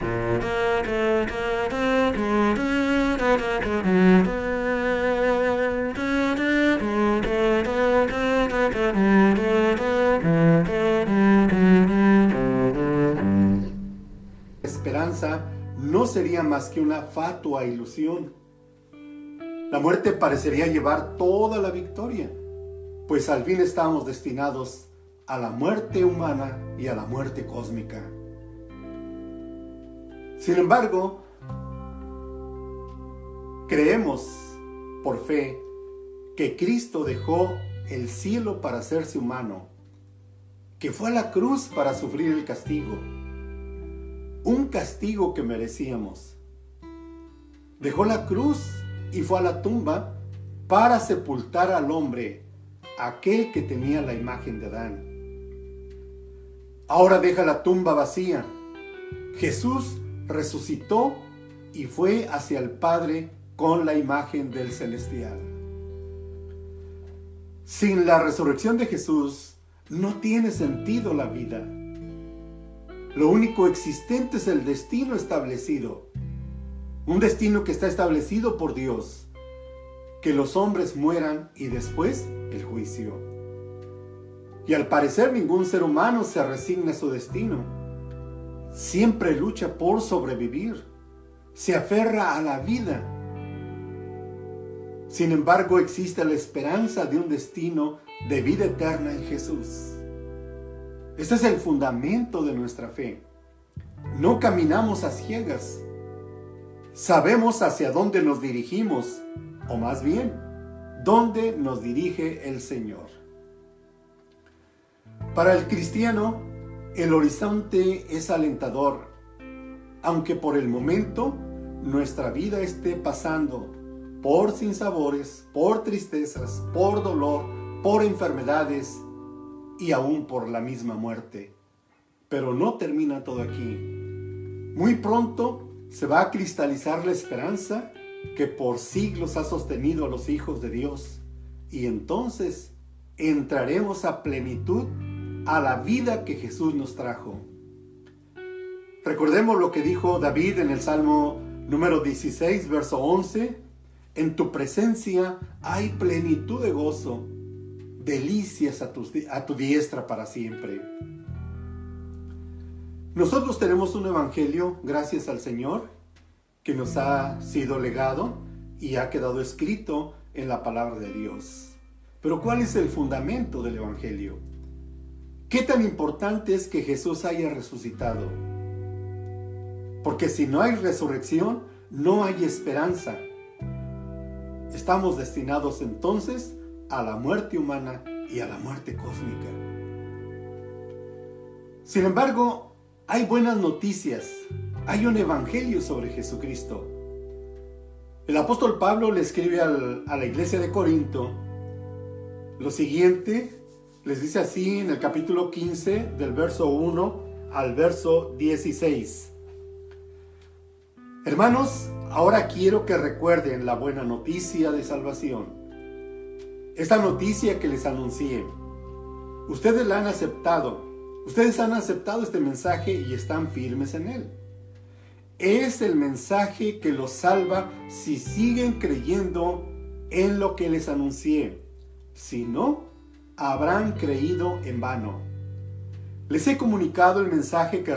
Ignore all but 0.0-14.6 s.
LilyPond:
\new Staff \with { instrumentName = "cello" } { \time 4/4 \tempo 4 = 141 ais,4 ais4 a4 ais4 | c'4 gis4 cis'4. b8 | ais8 gis8 fis4 b2~ | b2 cis'4 d'4 |
gis4 a4 b4 c'4 | b8 a8 g4 a4 b4 | e4 a4 g4 fis4 | g4 c4 d4 g,4 | }